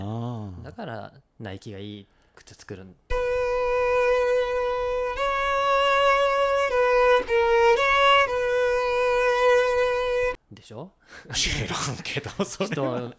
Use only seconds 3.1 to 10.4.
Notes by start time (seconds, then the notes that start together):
3.10 B4
5.16 C#5
6.70 B4
7.28 A#4
7.76 C#5
8.27 B4